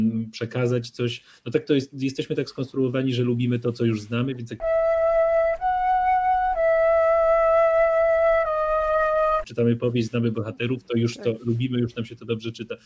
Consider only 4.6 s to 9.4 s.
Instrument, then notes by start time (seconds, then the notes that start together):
flute
4.60 E5
5.59 F#5
6.54 E5
8.44 D#5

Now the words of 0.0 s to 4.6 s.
przekazać coś. No tak to jest, jesteśmy tak skonstruowani, że lubimy to, co już znamy, więc jak